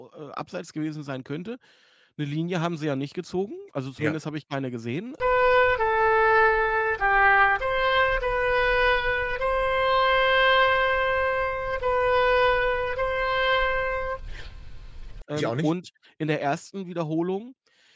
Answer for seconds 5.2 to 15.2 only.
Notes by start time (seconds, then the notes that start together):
5.20 B4
5.78 A4
6.99 G4
7.60 C5
8.21 B4
9.39 C5
11.81 B4
12.96 C5